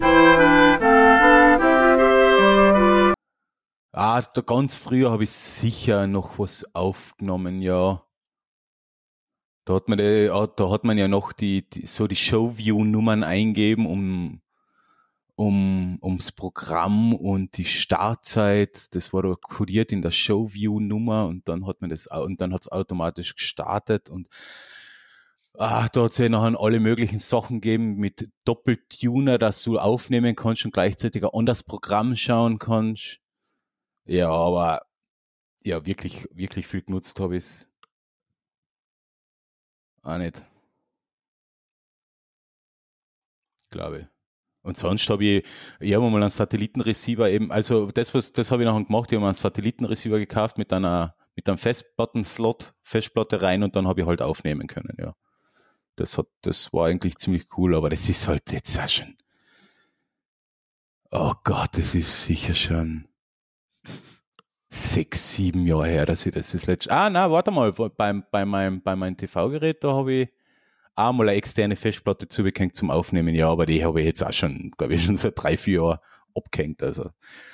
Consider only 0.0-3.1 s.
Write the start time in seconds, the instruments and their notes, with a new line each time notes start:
0.00 bassoon E3, clarinet E4, oboe C5, flute G5
0.36 clarinet D4, oboe B4
0.79 bassoon A3, clarinet C4, oboe A4, flute F5
1.19 bassoon B3, clarinet D4
1.57 bassoon C4, clarinet E4, oboe G4, flute E5
1.78 clarinet F4
1.97 clarinet G4, oboe C5
2.36 bassoon G3, flute D5
2.73 clarinet F4, oboe B4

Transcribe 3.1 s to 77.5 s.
Ah, da ganz früher habe ich sicher noch was aufgenommen, ja. Da hat man, die, da hat man ja noch die, die so die Showview-Nummern eingeben, um um, ums Programm und die Startzeit. Das war kodiert in der Showview-Nummer und dann hat man das, und dann hat es automatisch gestartet und ah, da hat es ja noch alle möglichen Sachen gegeben mit Doppeltuner, dass du aufnehmen kannst und gleichzeitig auch an das Programm schauen kannst. Ja, aber ja, wirklich, wirklich viel genutzt habe ich auch nicht. Glaube ich. Und sonst habe ich, ich habe mal einen Satellitenreceiver eben, also das, was, das habe ich nachher gemacht, ich habe einen Satellitenreceiver gekauft mit einer, mit einem Festplatten-Slot, Festplatte rein und dann habe ich halt aufnehmen können, ja. Das hat, das war eigentlich ziemlich cool, aber das ist halt jetzt auch schon, oh Gott, das ist sicher schon sechs, sieben Jahre her, dass ich das das letzte, ah, na, warte mal, beim, bei meinem, bei meinem TV-Gerät, da habe ich, auch mal eine externe Festplatte zugehängt zum Aufnehmen, ja, aber die habe ich jetzt auch schon, glaube ich, schon seit drei, vier Jahren abgehängt. Also